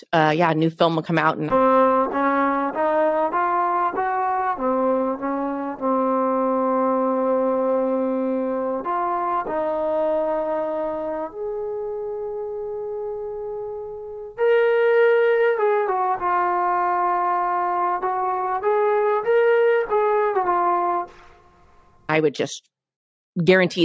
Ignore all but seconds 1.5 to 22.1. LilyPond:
\new Staff \with { instrumentName = "trombone" } { \time 4/4 \tempo 4 = 98 c'4 cis'4 dis'4 f'4 | fis'4 c'4 cis'4 c'4~ | c'1 | f'4 dis'2. |
gis'1~ | gis'4 ais'2 gis'8 fis'8 | f'2. fis'4 | gis'4 ais'4 gis'8. fis'16 f'4 | }